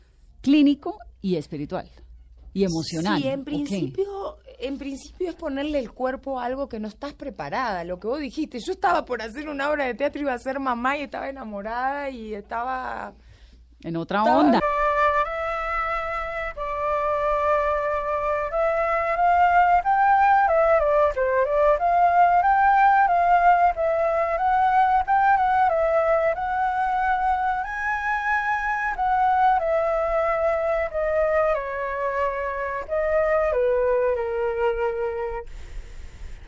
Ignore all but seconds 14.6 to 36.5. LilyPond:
\new Staff \with { instrumentName = "flute" } { \time 4/4 \tempo 4 = 92 d''4 e''2 d''4~ | d''2 e''4 f''4 | g''4 e''8 d''8 c''8 d''8 f''4 | g''4 f''4 e''4 fis''4 |
g''8 fis''8 e''4 fis''2 | gis''2 fis''4 e''4~ | e''4 dis''4 cis''2 | dis''4 b'4 ais'2 | }